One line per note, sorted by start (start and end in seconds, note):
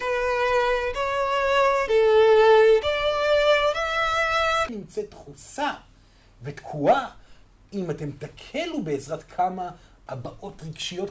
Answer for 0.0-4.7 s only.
0.00 0.93 B4
0.94 1.87 C#5
1.87 2.81 A4
2.82 3.74 D5
3.74 4.67 E5